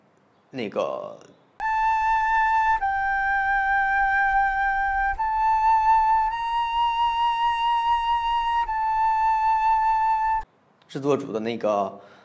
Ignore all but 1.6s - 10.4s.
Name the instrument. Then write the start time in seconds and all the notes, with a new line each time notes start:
flute
1.60 A5
2.79 G5
5.17 A5
6.30 A#5
8.65 A5